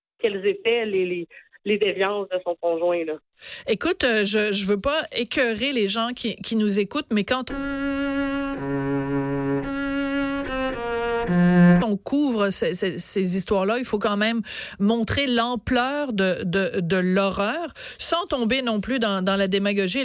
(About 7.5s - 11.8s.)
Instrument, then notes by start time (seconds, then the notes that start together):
cello
7.50 C#4
8.57 C#3
9.63 C#4
10.47 C4
10.73 A#3
11.27 F3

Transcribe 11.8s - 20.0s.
on couvre ces, ces, ces histoires-là, il faut quand même montrer l'ampleur de, de, de l'horreur, sans tomber non plus dans, dans la démagogie et